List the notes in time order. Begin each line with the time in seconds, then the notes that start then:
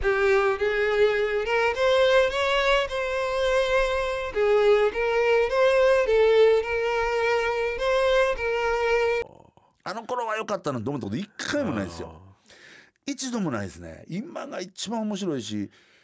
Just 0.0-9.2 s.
0.02 G4
0.58 G#4
1.45 A#4
1.75 C5
2.29 C#5
2.88 C5
4.34 G#4
4.93 A#4
5.49 C5
6.06 A4
6.62 A#4
7.77 C5
8.36 A#4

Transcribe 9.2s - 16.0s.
あの頃は良かったなと思ったこと一回もないですよ一度もないですね。今が一番面白いし